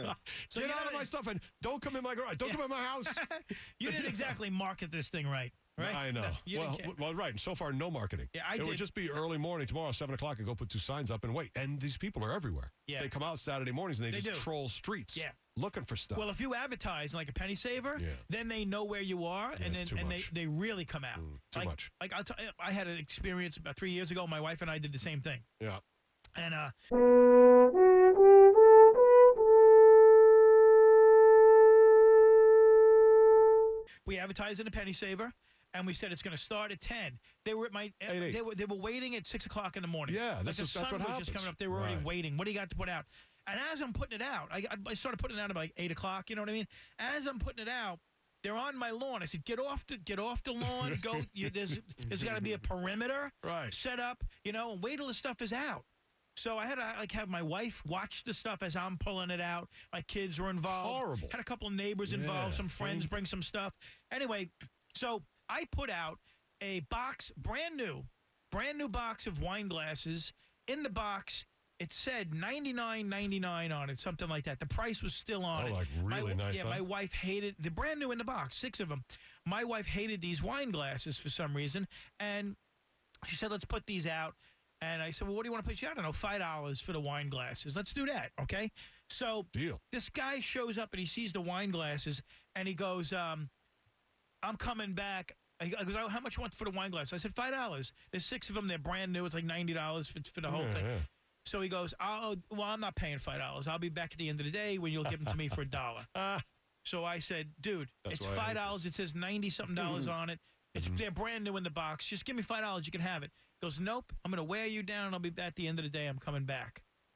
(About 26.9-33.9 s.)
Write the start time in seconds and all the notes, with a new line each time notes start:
26.91 B3
27.73 F#4
28.15 G4
28.53 A4
28.94 B4
29.36 A4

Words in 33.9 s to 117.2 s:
we advertised in the penny saver, and we said it's going to start at ten. They were at my Eight, eight. they were they were waiting at six o'clock in the morning. Yeah, like this the is- that's sun what was just coming up. They were already Right. waiting. What do you got to put out? And as I'm putting it out, I, I started putting it out at like eight o'clock. You know what I mean? As I'm putting it out. They're on my lawn. I said, "Get off the get off the lawn. Go. You, there's there's got to be a perimeter Right. set up, you know, and wait till the stuff is out. So I had to like have my wife watch the stuff as I'm pulling it out. My kids were involved. horrible. Had a couple of neighbors involved. Yeah, Some friends see? bring some stuff. Anyway, so I put out a box, brand new, brand new box of wine glasses. In the box, it said ninety nine ninety nine on it, something like that. The price was still on Oh, it. like My- really nice, Yeah, huh? my wife hated the brand new in the box, six of them. My wife hated these wine glasses for some reason, and she said, "Let's put these out." And I said, "Well, what do you want to put you out?" I don't know, five dollars for the wine glasses. Let's do that, okay? So Deal. this guy shows up and he sees the wine glasses and he goes, um, "I'm coming back." He goes, "Oh, "How much you want for the wine glasses?" I said, 5 dollars." There's six of them. They're brand new. It's like ninety dollars for, for the whole Yeah, thing. yeah. So he goes, "Oh, well, I'm not paying five dollars. I'll be back at the end of the day when you'll give them to me for a dollar." So I said, "Dude, it's why I hate five dollars. It says ninety something dollars on it. It's they're brand new in the box. Just give me five dollars. You can have it." Goes, "Nope. I'm going to wear you down, and I'll be back at the end of the day. I'm coming back."